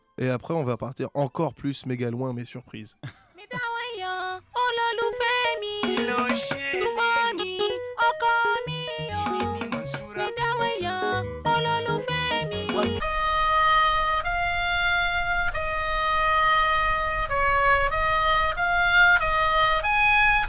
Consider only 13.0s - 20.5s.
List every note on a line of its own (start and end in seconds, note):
13.00 14.24 D#5
14.24 15.51 F5
15.53 17.29 D#5
17.29 17.90 C#5
17.90 18.54 D#5
18.56 19.19 F5
19.19 19.82 D#5
19.82 20.46 G#5